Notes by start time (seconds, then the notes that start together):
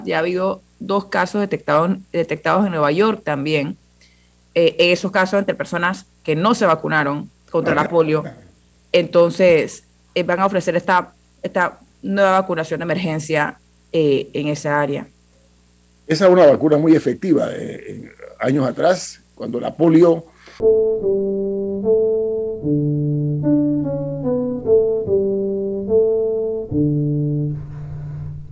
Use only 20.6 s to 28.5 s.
20.60 A3
21.02 G3
21.83 A3
22.62 D3
23.42 D4
23.83 C#4
24.23 B3
24.65 A3
25.06 G3
25.87 A3
26.71 D3